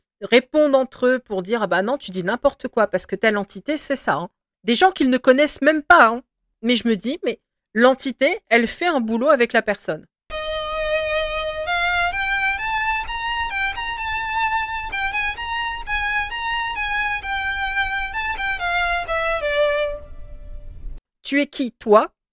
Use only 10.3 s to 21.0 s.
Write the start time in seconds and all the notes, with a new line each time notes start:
10.30 D#5
11.66 F5
12.12 G5
12.58 A5
13.07 A#5
13.50 G5
13.75 A#5
13.97 A5
14.91 G5
15.12 G#5
15.36 A#5
15.86 G#5
16.30 A#5
16.75 G#5
17.22 G5
18.13 A5
18.37 G5
18.58 F5
19.07 E5
19.40 D5